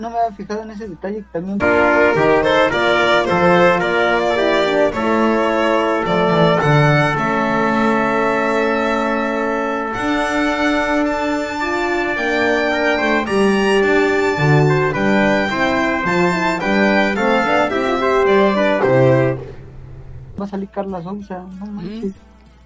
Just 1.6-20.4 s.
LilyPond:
<<
  \new Staff \with { instrumentName = "violin" } { \time 4/4 \tempo 4 = 108 ais'4. c''8 d''4 c''4 | d''2 cis''2 | d''4 fis''4 e''2~ | e''2. fis''4~ |
fis''4 a''2 g''4~ | g''4 ais''4 a''2 | g''2 a''4 g''4 | f''4 e''4 d''4 c''4 | }
  \new Staff \with { instrumentName = "trumpet" } { \time 4/4 f'4 g'8 a'8 ais'4 a'4 | ais'8. a'16 g'4 a'2~ | a'1~ | a'1~ |
a'2 d''2 | ais'8 c''8 d''2~ d''8 c''8 | b'4 c''2 b'4 | a'4 g'8 c''4 b'8 g'4 | }
  \new Staff \with { instrumentName = "horn" } { \time 4/4 d'4 dis'4 f'2~ | f'4 e'8 d'8 e'2 | a4 d'4 cis'2~ | cis'2. d'4~ |
d'2 f'4 d'4~ | d'4 g'2 fis'4 | d'4 e'4 f'8 e'8 d'4 | c'8 d'8 e'16 f'16 g'4 d'8 e'4 | }
  \new Staff \with { instrumentName = "double bass" } { \time 4/4 ais4 dis4 ais4 f4 | ais2 a2 | f8 e8 d4 a2~ | a2. d'4~ |
d'2. ais4~ | ais8 a8 g4 d'4 d4 | g4 c'4 f4 g4 | a8 b8 c'4 g4 c4 | }
>>